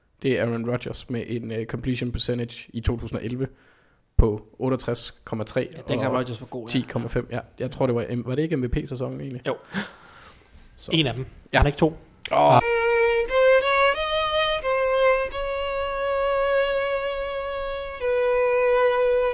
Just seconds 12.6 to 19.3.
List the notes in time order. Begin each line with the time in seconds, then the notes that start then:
12.60 A#4
13.29 C5
13.61 C#5
13.94 D#5
14.62 C5
15.31 C#5
18.00 B4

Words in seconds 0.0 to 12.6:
det er Aaron Rodgers med en uh, completion percentage i 2011 på 68,3. Ja, den kan Rodgers for god. Ja. 10,5, ja. Jeg tror, det var, var det ikke MVP-sæsonen egentlig? Jo. Så. En af dem. Ja. Han er ikke to. Oh.